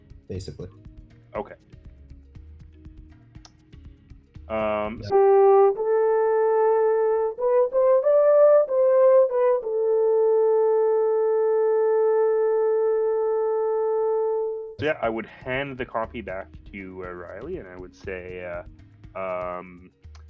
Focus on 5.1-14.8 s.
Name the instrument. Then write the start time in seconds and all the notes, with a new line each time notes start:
horn
5.10 G4
5.75 A4
7.38 B4
7.72 C5
8.02 D5
8.68 C5
9.29 B4
9.62 A4